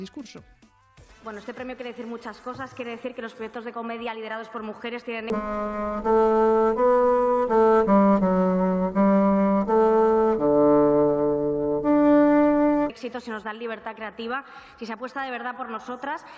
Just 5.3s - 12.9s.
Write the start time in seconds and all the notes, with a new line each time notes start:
5.30 G#3
6.03 A3
6.75 B3
7.48 A3
7.86 G3
8.19 F#3
8.93 G3
9.66 A3
10.37 D3
11.82 D4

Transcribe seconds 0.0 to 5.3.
discurso. Bueno, este premio quiere decir muchas cosas. Quiere decir que los proyectos de comedia liderados por mujeres tienen